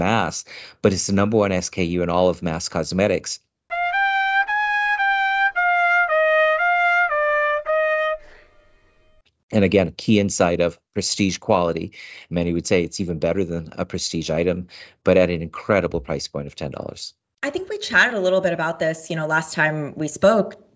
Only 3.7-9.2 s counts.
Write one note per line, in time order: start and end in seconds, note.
3.70 3.92 F5
3.92 4.45 G5
4.47 4.98 G#5
4.98 5.51 G5
5.55 6.08 F5
6.08 6.58 D#5
6.58 7.09 F5
7.09 7.62 D5
7.66 8.19 D#5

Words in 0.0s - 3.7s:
mass, but it's the number one SKU in all of mass cosmetics.